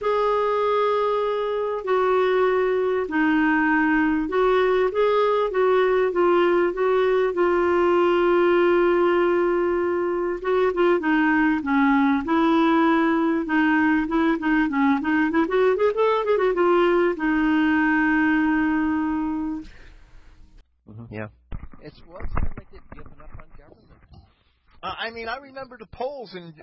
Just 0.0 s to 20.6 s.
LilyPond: \new Staff \with { instrumentName = "clarinet" } { \time 4/4 \tempo 4 = 98 gis'2. fis'4~ | fis'4 dis'2 fis'4 | gis'4 fis'4 f'4 fis'4 | f'1~ |
f'4 fis'8 f'8 dis'4 cis'4 | e'2 dis'4 e'8 dis'8 | cis'8 dis'8 e'16 fis'8 gis'16 a'8 gis'16 fis'16 f'4 | dis'1 | }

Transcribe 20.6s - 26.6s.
Mm-hmm. Yeah. It's well, it's kind of like they've given up on government. Uh, I mean, I remember the polls in